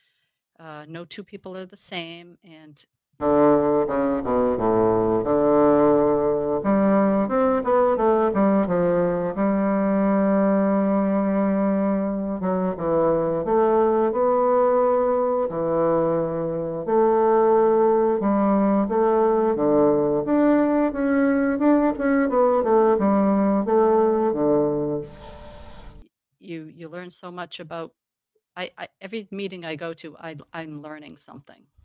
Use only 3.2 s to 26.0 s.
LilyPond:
\new Staff \with { instrumentName = "bassoon" } { \time 4/4 \tempo 4 = 88 d4 cis8 b,8 a,4 d4~ | d4 g4 c'8 b8 a8 g8 | f4 g2.~ | g4. fis8 e4 a4 |
b2 e2 | a2 g4 a4 | d4 d'4 cis'4 d'8 cis'8 | b8 a8 g4 a4 d4 | }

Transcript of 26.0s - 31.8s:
you you learn so much about I, I every meeting i go to I, i'm learning something.